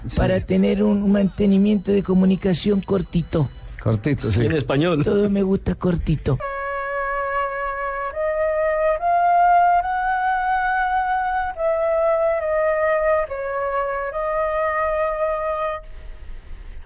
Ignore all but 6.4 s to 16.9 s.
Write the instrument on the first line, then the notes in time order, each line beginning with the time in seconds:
flute
6.40 C#5
8.12 D#5
8.98 F5
9.81 F#5
11.55 E5
12.40 D#5
13.28 C#5
14.11 D#5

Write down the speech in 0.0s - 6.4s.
para tener un mantenimiento de comunicación cortito. Cortito, sí. En español. Todo me gusta cortito.